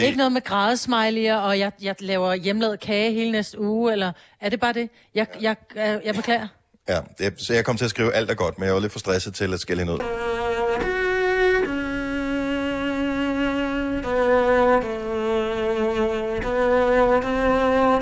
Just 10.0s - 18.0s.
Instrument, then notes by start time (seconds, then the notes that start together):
cello
10.00 A#3
10.83 F#4
11.65 C#4
14.03 B3
14.82 A3
16.43 B3
17.22 C4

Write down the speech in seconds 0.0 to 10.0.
Ikke noget med grædesmiley'er, og jeg, jeg laver hjemmelavet kage hele næste uge, eller er det bare det? Jeg, jeg, jeg, jeg beklager. Ja, det, så jeg kom til at skrive alt er godt, men jeg var lidt for stresset til at skælde hende ud.